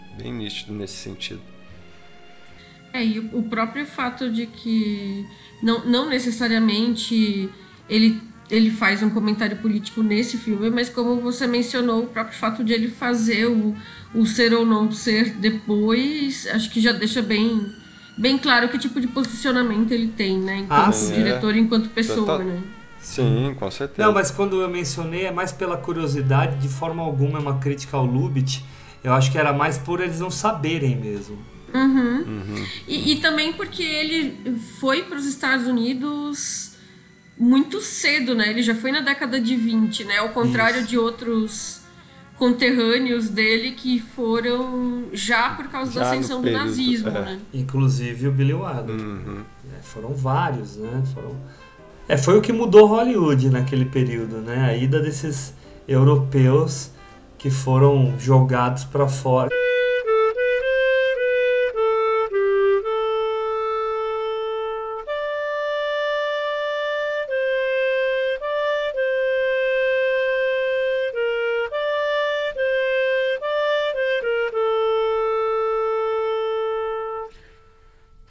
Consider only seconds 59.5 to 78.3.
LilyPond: \new Staff \with { instrumentName = "clarinet" } { \time 4/4 \tempo 4 = 108 b'4 a'8 b'8 c''4 b'4 | a'4 g'4 a'2~ | a'2 d''2~ | d''2 c''2 |
d''4 c''2.~ | c''4 ais'4 d''4. c''8~ | c''4 d''4 c''8 ais'8 a'4~ | a'1 | }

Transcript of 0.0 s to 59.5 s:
bem nítido nesse sentido. É, e o próprio fato de que não, não necessariamente ele ele faz um comentário político nesse filme, mas como você mencionou, o próprio fato de ele fazer o, o ser ou não ser depois, acho que já deixa bem, bem claro que tipo de posicionamento ele tem, né? Enquanto Ah, diretor e enquanto pessoa, Tá- né? Sim, com certeza. Não, mas quando eu mencionei é mais pela curiosidade, de forma alguma é uma crítica ao Lubitsch. Eu acho que era mais por eles não saberem mesmo. Uhum. E, e também porque ele foi para os Estados Unidos muito cedo, né? Ele já foi na década de 20, né? Ao contrário Isso. de outros conterrâneos dele que foram já por causa da Já no ascensão do nazismo, é. né? Inclusive o Billy Wilder. Uhum. É, foram vários, né? Foram... É, foi o que mudou Hollywood naquele período, né? A ida desses europeus que foram jogados pra fora.